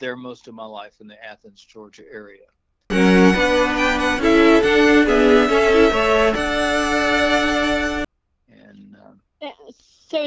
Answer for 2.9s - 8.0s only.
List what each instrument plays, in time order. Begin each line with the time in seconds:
2.90 cello F#3, viola C#4, violin A#4 F#5
3.33 cello B3, viola D4, violin B4
3.77 violin G5
3.99 violin F#5
4.17 cello C#4, viola E4, violin A4
4.23 violin E5
4.62 viola D4, cello D4, violin F#5
5.05 viola B3, violin G#4 E5
5.48 viola C#4, cello C#4, violin A4
5.73 viola E4
5.91 cello A3, viola A4, violin C#5
6.34 cello D4, violin D5 F#5